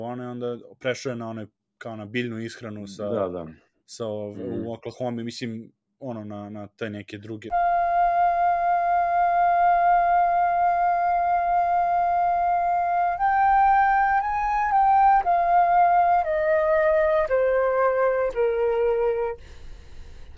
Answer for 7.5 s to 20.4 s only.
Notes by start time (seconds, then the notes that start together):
7.50 F5
13.18 G5
14.20 G#5
14.71 G5
15.24 F5
16.24 D#5
17.29 C5
18.33 A#4